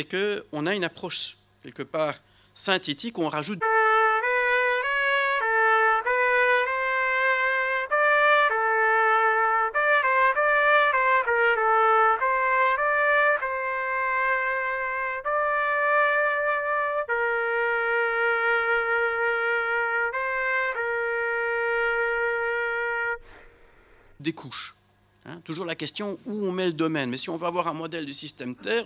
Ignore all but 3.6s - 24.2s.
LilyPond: \new Staff \with { instrumentName = "trumpet" } { \time 4/4 \tempo 4 = 98 a'4 b'4 cis''4 a'4 | b'4 c''2 d''4 | a'2 d''8 c''8 d''4 | c''8 ais'8 a'4 c''4 d''4 |
c''2. d''4~ | d''2 ais'2~ | ais'2. c''4 | ais'1 | }